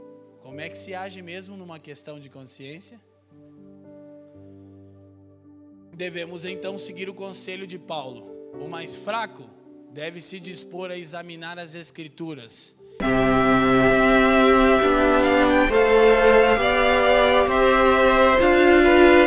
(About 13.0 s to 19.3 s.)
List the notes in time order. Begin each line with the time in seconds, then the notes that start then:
13.00 C3 C4 G4 E5
13.90 C4
14.81 B3 D4
15.23 F5
15.49 G5
15.68 A3 A4 C5 F5
16.56 B3 G4 D5
17.46 C4 C5 E5
18.39 D4 F4 F5
18.83 B4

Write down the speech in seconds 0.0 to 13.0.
Como é que se age mesmo numa questão de consciência? Devemos então seguir o conselho de Paulo. O mais fraco deve se dispor a examinar as Escrituras,